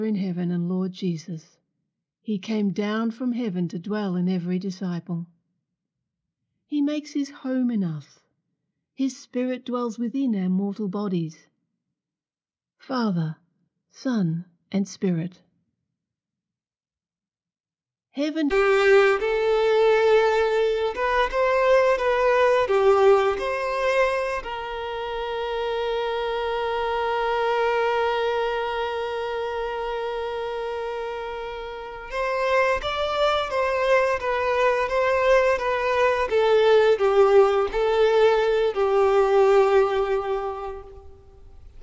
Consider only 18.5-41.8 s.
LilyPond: \new Staff \with { instrumentName = "violin" } { \time 4/4 \tempo 4 = 86 g'4 a'2~ a'8 b'8 | c''4 b'4 g'4 c''4~ | c''8 ais'2.~ ais'8~ | ais'1~ |
ais'2.~ ais'8 c''8~ | c''8 d''4 c''4 b'4 c''8~ | c''8 b'4 a'4 g'4 a'8~ | a'4 g'2. | }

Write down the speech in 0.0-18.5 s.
in heaven and Lord Jesus, He came down from heaven to dwell in every disciple. He makes His home in us. His Spirit dwells within our mortal bodies. Father, Son, and Spirit. Heaven